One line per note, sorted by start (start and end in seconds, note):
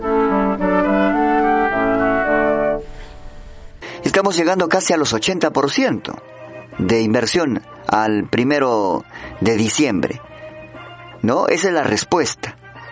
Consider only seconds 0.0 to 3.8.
0.00 0.29 A3
0.00 0.56 C#4
0.00 0.57 E4
0.00 0.56 A4
0.29 0.57 G3
0.56 0.85 F#3
0.56 1.68 D4
0.56 0.82 A4
0.56 0.86 D5
0.82 1.12 G3
0.82 1.11 B4
0.82 1.13 E5
1.12 1.68 A3
1.12 1.42 A4
1.12 1.69 F#5
1.42 1.98 G4
1.70 2.24 A2
1.70 2.23 C#4
1.70 2.24 E5
1.98 2.82 F#4
2.23 2.80 D3
2.23 2.79 A3
2.23 2.80 D5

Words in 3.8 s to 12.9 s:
estamos llegando casi a los 80% de inversión al primero de diciembre. ¿No? Esa es la respuesta.